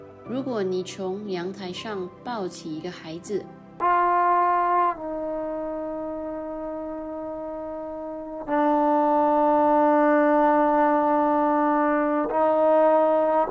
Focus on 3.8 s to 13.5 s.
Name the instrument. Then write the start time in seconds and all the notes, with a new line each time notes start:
trombone
3.80 F4
4.96 D#4
8.46 D4
12.30 D#4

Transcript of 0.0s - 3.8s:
如果你从阳台上抱起一个孩子，